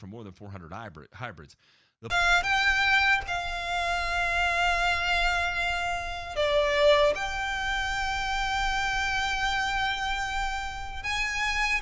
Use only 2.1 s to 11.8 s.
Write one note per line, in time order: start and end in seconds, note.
2.10 2.43 F5
2.43 3.21 G5
3.27 6.36 F5
6.36 7.14 D5
7.15 11.03 G5
11.03 11.80 G#5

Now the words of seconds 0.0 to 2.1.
from more than 400 hybrids. The